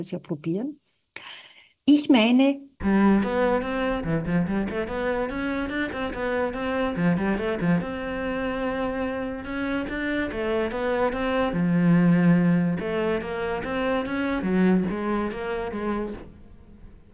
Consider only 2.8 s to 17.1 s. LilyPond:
\new Staff \with { instrumentName = "cello" } { \time 4/4 \tempo 4 = 144 g4 b4 c'4 e8 f8 | g8 a8 b4 cis'4 d'8 c'8 | b4 c'4 f8 g8 a8 f8 | c'1 |
cis'4 d'4 a4 b4 | c'4 f2. | a4 ais4 c'4 cis'4 | fis4 gis4 ais4 gis4 | }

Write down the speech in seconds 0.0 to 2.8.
du es ja probieren. Ich meine,